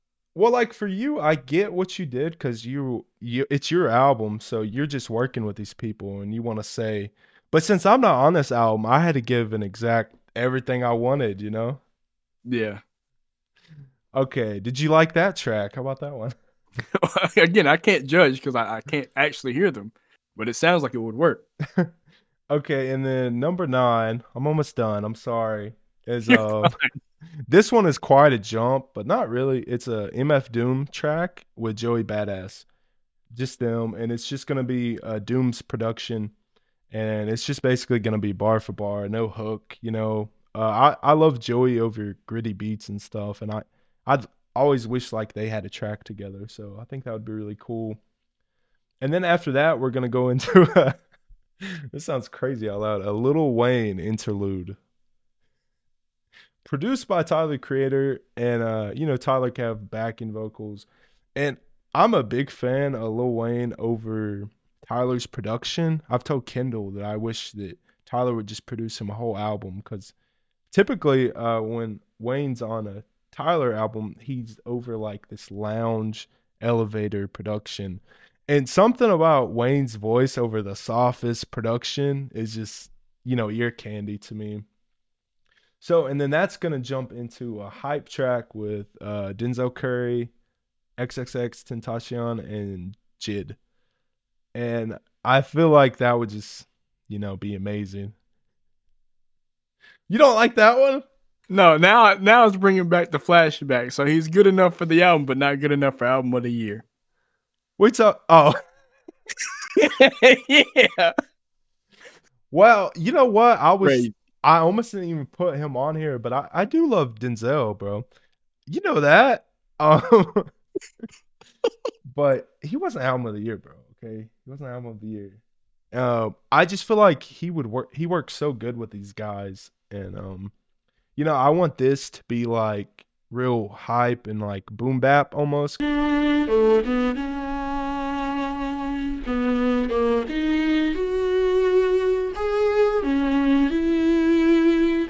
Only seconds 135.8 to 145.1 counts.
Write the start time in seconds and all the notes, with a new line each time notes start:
135.80 D4
136.47 A3
136.85 B3
137.15 C#4
139.26 B3
139.89 A#3
140.29 D#4
140.94 F#4
142.35 G#4
143.03 C#4
143.70 E4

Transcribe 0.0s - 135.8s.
well, like for you, I get what you did because you, you, it's your album, so you're just working with these people, and you want to say. But since I'm not on this album, I had to give an exact everything I wanted. You know. yeah. Okay. Did you like that track? How about that one? Again, I can't judge because I, I can't actually hear them, but it sounds like it would work. Okay, and then number nine, I'm almost done. I'm sorry. Is uh, this one is quite a jump, but not really. It's a MF Doom track with Joey Badass. just them, and it's just gonna be uh, Doom's production, and it's just basically gonna be bar for bar, no hook. You know, uh, I I love Joey over gritty beats and stuff, and I I'd always wish like they had a track together. So I think that would be really cool. And then after that, we're gonna go into a, this sounds crazy out loud a Lil Wayne interlude produced by Tyler Creator and uh you know Tyler can have backing vocals. And I'm a big fan of Lil Wayne over Tyler's production. I've told Kendall that I wish that Tyler would just produce him a whole album because typically uh when Wayne's on a Tyler album he's over like this lounge elevator production. And something about Wayne's voice over the softest production is just you know ear candy to me so, and then that's going to jump into a hype track with uh, Denzel Curry, XXX Tentacion, and JID. And I feel like that would just, you know, be amazing. You don't like that one? No, now now it's bringing back the flashback. So he's good enough for the album, but not good enough for album of the year. What's up? Oh, yeah. Well, you know what? I was Great. I almost didn't even put him on here, but I, I do love Denzel, bro. You know that. Um, but he wasn't album of the year, bro. Okay, he wasn't album of the year. Um, I just feel like he would work. He works so good with these guys, and um, you know, I want this to be like real hype and like boom bap almost